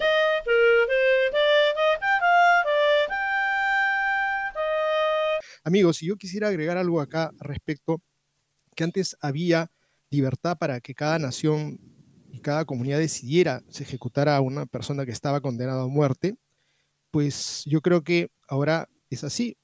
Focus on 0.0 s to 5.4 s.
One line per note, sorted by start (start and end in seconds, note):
0.00 0.43 D#5
0.46 0.87 A#4
0.87 1.32 C5
1.32 1.75 D5
1.75 1.97 D#5
2.01 2.20 G5
2.20 2.64 F5
2.64 3.08 D5
3.08 4.52 G5
4.55 5.40 D#5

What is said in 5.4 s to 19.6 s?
Amigos, si yo quisiera agregar algo acá respecto, que antes había libertad para que cada nación y cada comunidad decidiera se ejecutara a una persona que estaba condenada a muerte, pues yo creo que ahora es así.